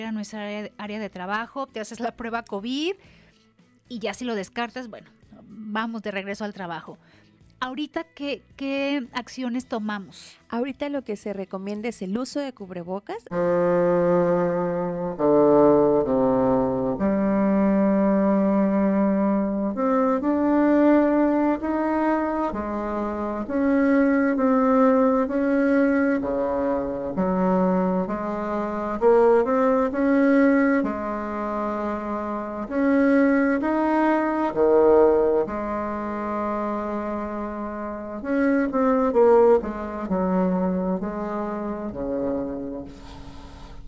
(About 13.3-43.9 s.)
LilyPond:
\new Staff \with { instrumentName = "bassoon" } { \time 4/4 \tempo 4 = 65 f2 d4 c4 | g2. c'8 d'8~ | d'4 dis'4 gis4 cis'4 | c'4 cis'4 cis4 fis4 |
gis4 ais8 c'8 cis'4 gis4~ | gis4 cis'4 dis'4 dis4 | gis2. cis'8 c'8 | ais8 gis8 fis4 gis4 cis4 | }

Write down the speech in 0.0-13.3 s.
a nuestra área de trabajo, te haces la prueba COVID y ya si lo descartas, bueno, vamos de regreso al trabajo. Ahorita, ¿qué, ¿qué, acciones tomamos? Ahorita lo que se recomienda es el uso de cubrebocas.